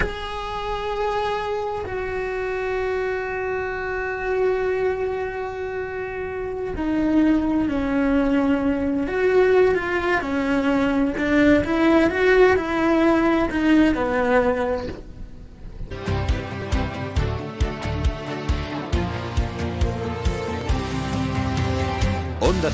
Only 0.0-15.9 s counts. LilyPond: \new Staff \with { instrumentName = "cello" } { \time 4/4 \tempo 4 = 129 gis'1 | fis'1~ | fis'1~ | fis'2~ fis'8 dis'4.~ |
dis'8 cis'2. fis'8~ | fis'4 f'4 cis'2 | d'4 e'4 fis'4 e'4~ | e'4 dis'4 b2 | }